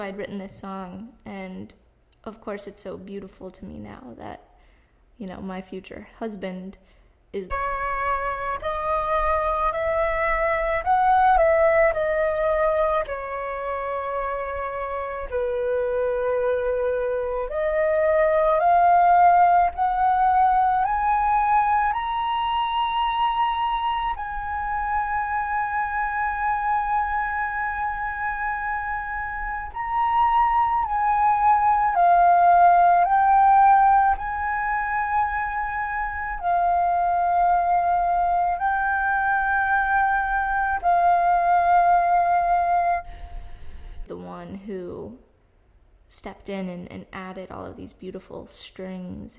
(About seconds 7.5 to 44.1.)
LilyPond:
\new Staff \with { instrumentName = "flute" } { \time 4/4 \tempo 4 = 54 cis''4 dis''4 e''4 fis''8 e''8 | dis''4 cis''2 b'4~ | b'4 dis''4 f''4 fis''4 | gis''4 ais''2 gis''4~ |
gis''1 | ais''4 gis''4 f''4 g''4 | gis''2 f''2 | g''2 f''2 | }